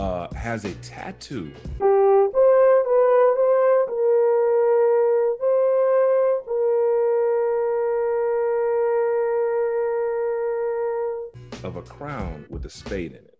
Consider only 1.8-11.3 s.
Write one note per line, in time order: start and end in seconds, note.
1.80 2.31 G4
2.33 2.84 C5
2.84 3.36 B4
3.36 3.87 C5
3.88 5.39 A#4
5.39 6.42 C5
6.47 11.34 A#4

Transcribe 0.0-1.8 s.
uh, has a tattoo